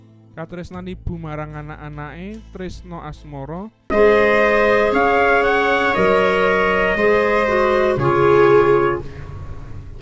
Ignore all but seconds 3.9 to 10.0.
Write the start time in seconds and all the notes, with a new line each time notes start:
3.90 G#3 G#4 C5 D#5
4.91 C#4 C#5 F5
5.43 F#5
5.94 F#3 A#4 D#5
6.95 G#3 G#4 C5
7.47 F#4
7.96 C#3 F4 G#4 C#5